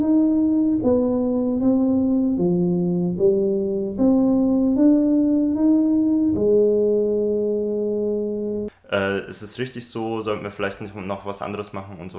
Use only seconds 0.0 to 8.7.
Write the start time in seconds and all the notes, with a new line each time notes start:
0.00 D#4
0.83 B3
1.60 C4
2.37 F3
3.18 G3
3.98 C4
4.76 D4
5.55 D#4
6.35 G#3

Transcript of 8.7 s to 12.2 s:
äh, ist es richtig so, sollten wir vielleicht nicht noch was anderes machen und so